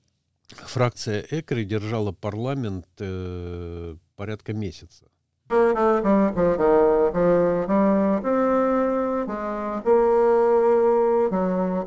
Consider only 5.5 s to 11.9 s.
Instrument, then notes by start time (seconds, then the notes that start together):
bassoon
5.50 A#3
5.74 A3
6.03 G3
6.35 F3
6.57 D#3
7.13 F3
7.67 G3
8.22 C4
9.27 G#3
9.84 A#3
11.30 F#3